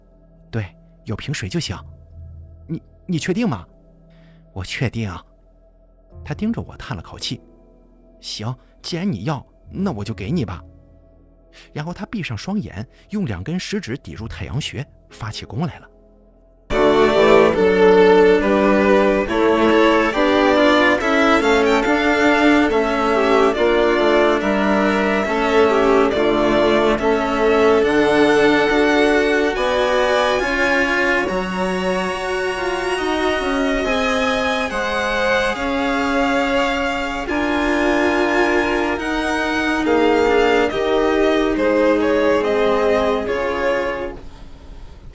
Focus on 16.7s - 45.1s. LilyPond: <<
  \new Staff \with { instrumentName = "violin" } { \time 4/4 \tempo 4 = 70 d''4 a'4 b'4 cis''4 | d''4 e''8 f''16 g''16 f''4 e''4 | d''4 e''2 d''4 | e''4 fis''2 gis''4~ |
gis''4 ais''2. | gis''4 fis''4 f''2 | gis''2 fis''4 f''4 | dis''4 c''8 cis''8 dis''4 cis''4 | }
  \new Staff \with { instrumentName = "violin" } { \time 4/4 fis'8 g'8 a'4 g'4 e'4 | d'4 a'2~ a'8 g'8 | f'4 ais'4 a'8 g'8 f'4 | a'2. d''4 |
cis''2. dis''4~ | dis''4 c''4 cis''2 | ais'2. gis'4 | g'4 gis'2. | }
  \new Staff \with { instrumentName = "cello" } { \time 4/4 a4 d'2 a8 a'8 | g'8 f'8 e'8 cis'8 d'4 cis'4 | d'2 cis'4 a4 | cis'4 d'4 fis'2 |
f'4 fis'2. | gis'1 | f'2 dis'4. d'8 | dis'2 c'4 f'4 | }
  \new Staff \with { instrumentName = "bassoon" } { \time 4/4 d8 e8 fis4 g4 a4 | b4 cis'8 a8 d'4 a4 | ais8 a8 g4 a4 d4 | a4 d4 d'4 b4 |
cis'4 fis4 fis'8 f'8 dis'8 cis'8 | c'4 gis4 cis'2 | d'2 dis'4 ais4 | dis4 gis2 cis4 | }
>>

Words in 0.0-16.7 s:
对，有瓶水就行。你你确定吗？我确定啊。他盯着我叹了口气。行，既然你要，那我就给你吧。然后他闭上双眼，用两根食指抵住太阳穴，发起功来了。